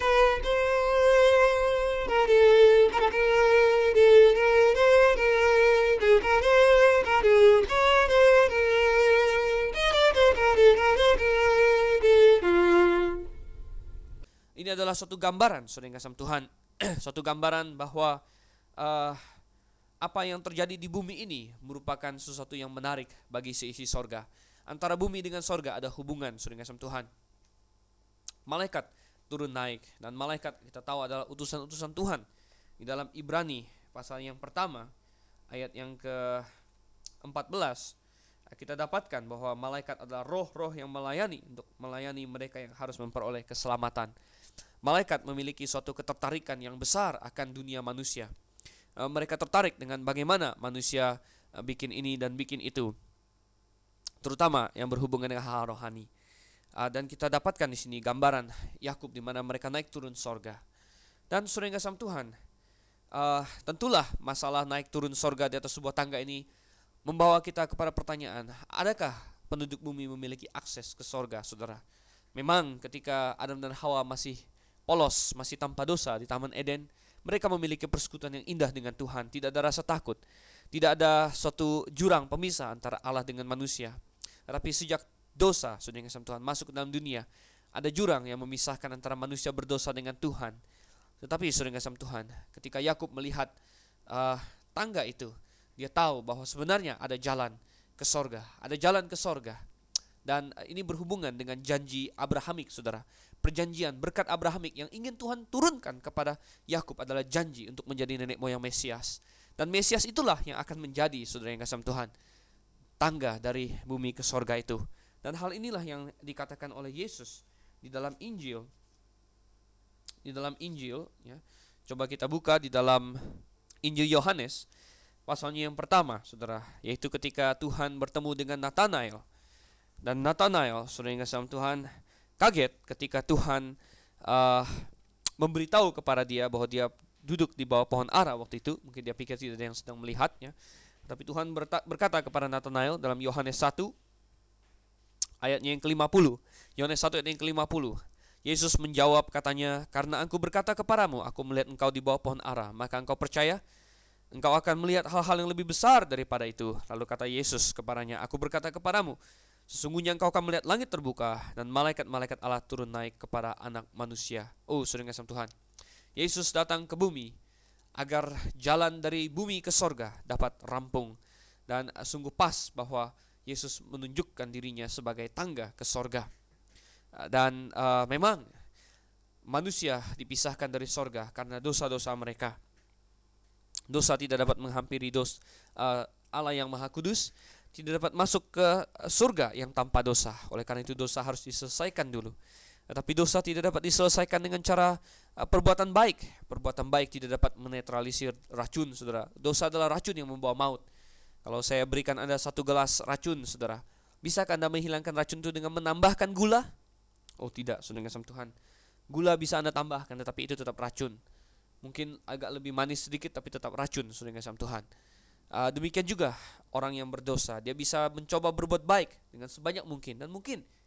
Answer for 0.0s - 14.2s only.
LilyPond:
\new Staff \with { instrumentName = "violin" } { \time 4/4 \tempo 4 = 145 b'4 c''2.~ | c''4 ais'8 a'4. ais'16 a'16 ais'8~ | ais'4. a'4 ais'4 c''8~ | c''8 ais'2 gis'8 ais'8 c''8~ |
c''4 ais'8 gis'4 cis''4 c''8~ | c''8 ais'2. dis''8 | d''8 c''8 ais'8 a'8 ais'8 c''8 ais'4~ | ais'4 a'4 f'2 | }